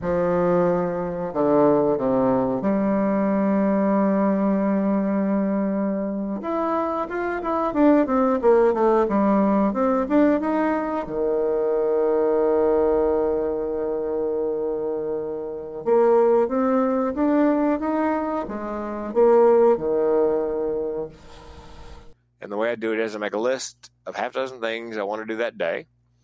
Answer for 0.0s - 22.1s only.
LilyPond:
\new Staff \with { instrumentName = "bassoon" } { \time 4/4 \tempo 4 = 91 f2 d4 c4 | g1~ | g4.~ g16 e'4 f'8 e'8 d'16~ | d'16 c'8 ais8 a8 g4 c'8 d'8 dis'16~ |
dis'8. dis2.~ dis16~ | dis1 | ais4 c'4 d'4 dis'4 | gis4 ais4 dis2 | }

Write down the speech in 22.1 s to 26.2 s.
And the way I do it is I make a list of half a dozen things I want to do that day.